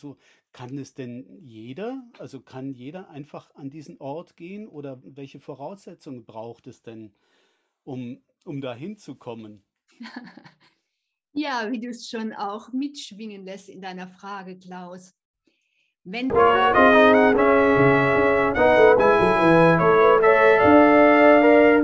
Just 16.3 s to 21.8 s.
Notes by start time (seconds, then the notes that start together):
16.30 A#3 F4 A#4
16.37 C#5
16.54 F#4
16.73 C4 F4 G#4 D#5
16.92 D#4
17.14 F#5
17.35 C#4 E5
17.76 C#3
18.15 C#4
18.54 B3 D#4 B4 F#5
18.76 A3
18.98 G#3 E4 G#5
19.19 F#3 A4
19.38 E3 B4
19.78 A3 A4 C#5
20.00 B4
20.21 A4 C#5 E5
20.57 D5 F5
20.64 D4
21.42 A#4